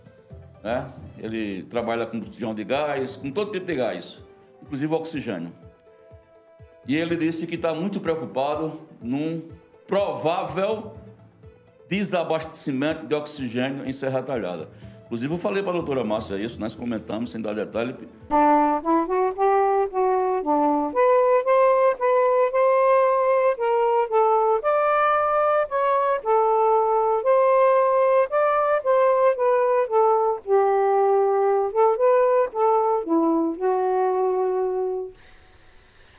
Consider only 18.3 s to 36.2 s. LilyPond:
\new Staff \with { instrumentName = "saxophone" } { \time 4/4 \tempo 4 = 114 d'4 e'8 fis'8 g'4 fis'4 | d'4 b'4 c''4 b'4 | c''2 ais'4 a'4 | d''2 cis''4 a'4~ |
a'4 c''2 d''4 | c''4 b'4 a'4 g'4~ | g'4. a'8 b'4 a'4 | e'4 fis'2. | }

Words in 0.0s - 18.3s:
né? ele trabalha com botijão de gás, com todo tipo de gás, inclusive oxigênio. E ele disse que está muito preocupado num provável desabastecimento de oxigênio em Serra Talhada. Inclusive, eu falei para a doutora Márcia isso, nós comentamos sem dar detalhe,